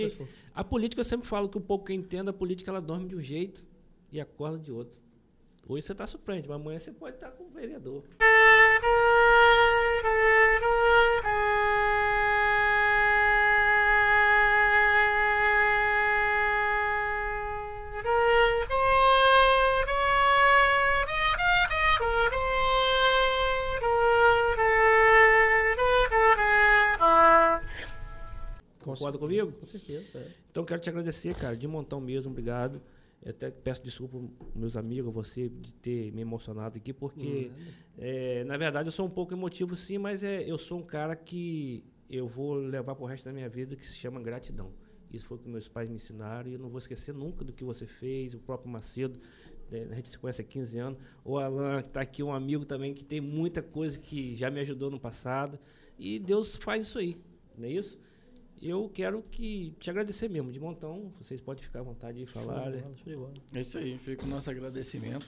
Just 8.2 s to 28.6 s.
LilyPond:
\new Staff \with { instrumentName = "oboe" } { \time 4/4 \tempo 4 = 99 a'4 ais'2 a'4 | ais'4 gis'2.~ | gis'1~ | gis'1~ |
gis'16 ais'4 c''2 cis''8.~ | cis''4~ cis''16 dis''8 f''8 dis''8 ais'8 c''8.~ | c''4.~ c''16 ais'4~ ais'16 a'4~ | a'4 b'8 a'8 gis'4 e'4 | }